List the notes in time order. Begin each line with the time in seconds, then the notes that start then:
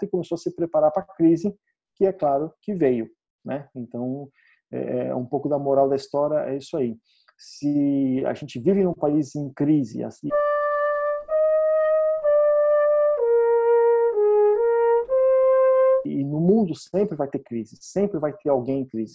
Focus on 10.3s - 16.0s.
10.30 D5
11.28 D#5
12.23 D5
13.17 A#4
14.13 G#4
14.55 A#4
15.08 C5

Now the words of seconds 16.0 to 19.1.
e no mundo sempre vai ter crise, sempre vai ter alguém em crise,